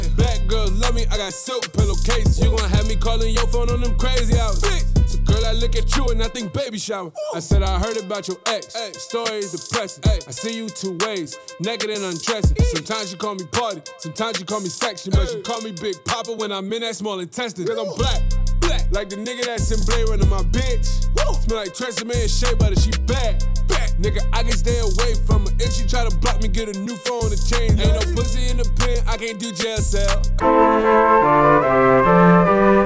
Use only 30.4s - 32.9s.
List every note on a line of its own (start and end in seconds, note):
30.40 31.21 A3
30.40 30.83 C4
30.40 30.82 E4
30.40 30.80 A4
30.83 31.20 E4
30.83 31.42 A4
30.83 31.24 C5
31.20 31.62 D3
31.20 31.62 F4
31.20 31.61 D5
31.42 31.62 B4
31.61 32.04 C3
31.61 32.45 C5
31.61 32.02 E5
31.69 32.05 G4
32.04 32.46 F3
32.04 32.45 A4
32.04 32.85 D5
32.45 32.85 G3
32.45 32.85 G4
32.45 32.85 B4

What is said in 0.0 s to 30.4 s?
Black girls love me, I got silk pillowcases. Calling your phone on them crazy hours. So girl, I look at you and I think baby shower. I said I heard about your ex. Story is depressing. I see you two ways, naked and undressing. Sometimes you call me party, sometimes you call me section, but you call me Big Papa when I'm in that small intestine. Cause I'm black, black, like the nigga that's in Blade Runner, my bitch. Smell like Tresemme and Shea Butter, she bad. Back. Nigga, I can stay away from her. If she try to block me, get a new phone to change. Ain't no pussy in the pen, I can't do jail cell.